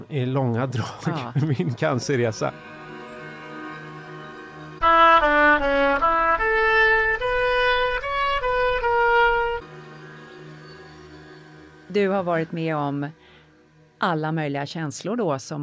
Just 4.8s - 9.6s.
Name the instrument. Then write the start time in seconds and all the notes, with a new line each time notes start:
oboe
4.81 E4
5.20 D4
5.59 C#4
6.00 E4
6.38 A4
7.20 B4
8.02 C#5
8.41 B4
8.81 A#4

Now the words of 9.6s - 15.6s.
Du har varit med om alla möjliga känslor då som